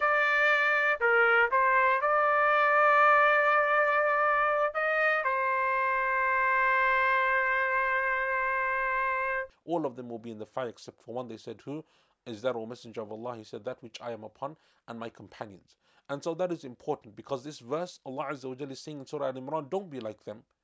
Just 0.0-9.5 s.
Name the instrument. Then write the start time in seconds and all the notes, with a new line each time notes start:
trumpet
0.00 D5
1.00 A#4
1.51 C5
2.01 D5
4.73 D#5
5.24 C5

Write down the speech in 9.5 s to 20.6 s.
All of them will be in the fire except for one. They said, Who is that, O Messenger of Allah? He said, That which I am upon and my companions. And so that is important because this verse, Allah Azza wa is saying in Surah Al Imran, Don't be like them.